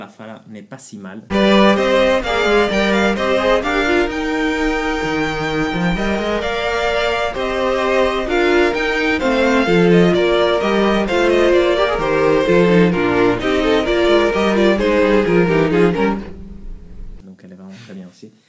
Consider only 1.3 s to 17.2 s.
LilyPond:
<<
  \new Staff \with { instrumentName = "violin" } { \time 4/4 \tempo 4 = 129 d''4 dis''4 f''4 g''8 f''8 | dis''4 f''4 g''2~ | g''2. f''4~ | f''4 dis''2 f''4 |
g''4 f''4. dis''8 d''4 | dis''4 f''8 dis''8 d''4 c''4~ | c''4 ais'4 dis''4 d''4 | dis''8 d''8 c''4 ais'4 gis'8 ais'8 | }
  \new Staff \with { instrumentName = "violin" } { \time 4/4 b'4 c''4 d''2 | c''4 ais'2.~ | ais'2 dis''4 d''4~ | d''4 c''2 ais'4~ |
ais'4 c''4 a'4 ais'4~ | ais'4 c''4. ais'4. | a'4 f'4 g'8 a'8 ais'4~ | ais'4 gis'4. g'8 f'8 ais'8 | }
  \new Staff \with { instrumentName = "viola" } { \time 4/4 g'2 gis'4 ais'4 | g'8 gis'8 g'8 f'8 dis'2~ | dis'2 ais'2~ | ais'4 g'2 f'4 |
dis'4 c'4 f'2 | g'4 f'4. g'16 gis'16 g'4 | f'8 dis'8 d'4 dis'4 f'4 | g'8 f'8 dis'4 f'8 dis'4 cis'8 | }
  \new Staff \with { instrumentName = "cello" } { \time 4/4 g4 c'4 ais8 gis8 g4 | c'4 d'4 dis'2 | dis4. f8 g8 gis8 ais4~ | ais4 c'2 d'4 |
dis'4 a4 f4 ais4 | g4 a4 ais4 dis4 | f4 ais,4 c'4 ais8 gis8 | g4 gis8 g8 f8 e8 f8 g8 | }
>>